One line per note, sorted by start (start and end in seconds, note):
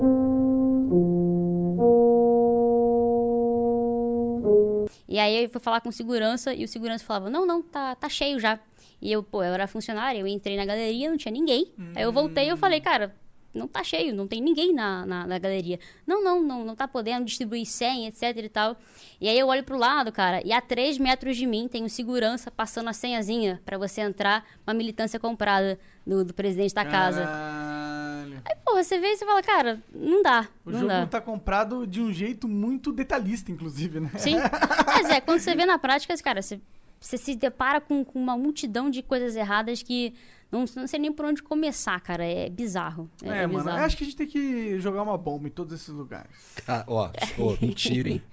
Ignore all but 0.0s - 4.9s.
0.00 0.88 C4
0.90 1.78 F3
1.78 4.42 A#3
4.43 4.87 G#3